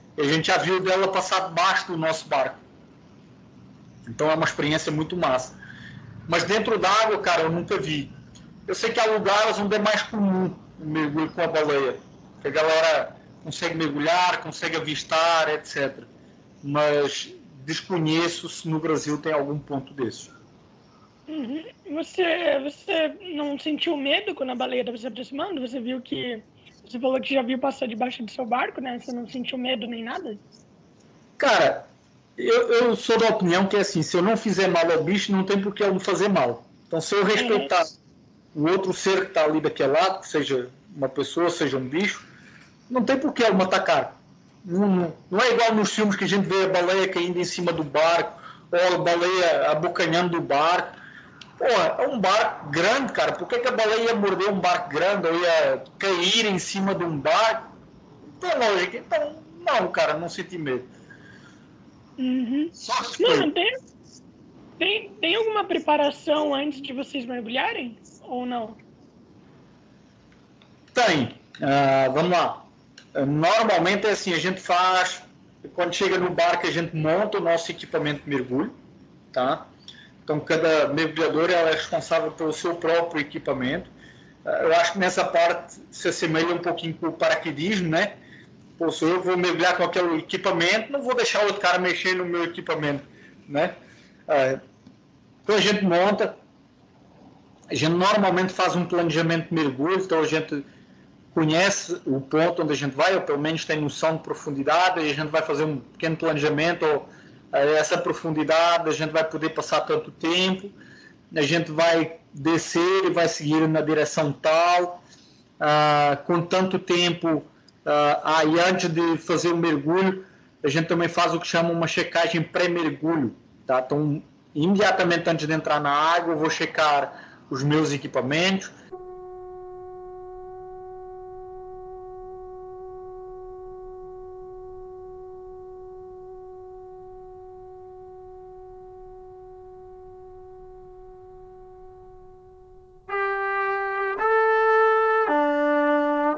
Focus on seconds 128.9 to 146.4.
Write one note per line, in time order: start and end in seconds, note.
128.90 143.09 F#4
143.09 144.18 G4
144.19 145.27 A4
145.27 146.36 D4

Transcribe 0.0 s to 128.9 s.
E a gente já viu dela passar debaixo do nosso barco. Então é uma experiência muito massa. Mas dentro d'água, cara, eu nunca vi. Eu sei que há lugares onde é mais comum o mergulho com a baleia. Que a galera consegue mergulhar, consegue avistar, etc. Mas desconheço se no Brasil tem algum ponto desse. Uhum. Você, você não sentiu medo quando a baleia estava se aproximando? Você viu que. Você falou que já viu passar debaixo do seu barco, né? Você não sentiu medo nem nada? Cara, eu, eu sou da opinião que assim, se eu não fizer mal ao bicho, não tem por que eu não fazer mal. Então, se eu respeitar o outro ser que está ali daquele lado, seja uma pessoa, seja um bicho, não tem por que eu me atacar. Não, não é igual nos filmes que a gente vê a baleia caindo em cima do barco, ou a baleia abocanhando o barco. Pô, é um barco grande, cara. Por que, que a baleia ia morder um barco grande ou ia cair em cima de um barco? Não tem lógica. Então, não, cara, não senti medo. Uhum. Só Mano, tem, tem, tem alguma preparação antes de vocês mergulharem? Ou não? Tem. Uh, vamos lá. Normalmente é assim, a gente faz. Quando chega no barco, a gente monta o nosso equipamento de mergulho. Tá? Então, cada mergulhador é responsável pelo seu próprio equipamento. Uh, eu acho que nessa parte se assemelha um pouquinho com o paraquedismo, né? Pô, se eu vou mergulhar com aquele equipamento, não vou deixar outro cara mexer no meu equipamento, né? É, então a gente monta, a gente normalmente faz um planejamento de mergulho, então a gente conhece o ponto onde a gente vai, ou pelo menos tem noção de profundidade, e a gente vai fazer um pequeno planejamento, ou essa profundidade, a gente vai poder passar tanto tempo, a gente vai descer e vai seguir na direção tal, ah, com tanto tempo Uh, aí antes de fazer o mergulho, a gente também faz o que chama uma checagem pré-mergulho. Tá? Então, imediatamente antes de entrar na água, eu vou checar os meus equipamentos.